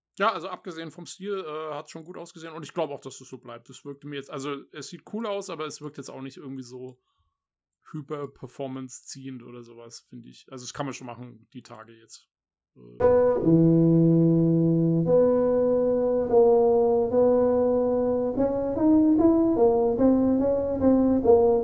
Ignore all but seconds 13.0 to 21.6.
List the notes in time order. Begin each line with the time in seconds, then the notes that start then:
13.00 B3
13.42 E3
15.05 B3
16.29 A#3
17.10 B3
18.36 C#4
18.76 D#4
19.18 E4
19.56 A#3
19.98 C4
20.39 C#4
20.80 C4
21.24 A#3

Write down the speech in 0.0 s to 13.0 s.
Ja, also abgesehen vom Stil äh, hat schon gut ausgesehen und ich glaube auch, dass das so bleibt. Das wirkte mir jetzt, also es sieht cool aus, aber es wirkt jetzt auch nicht irgendwie so hyper-performance-ziehend oder sowas, finde ich. Also das kann man schon machen, die Tage jetzt. Äh,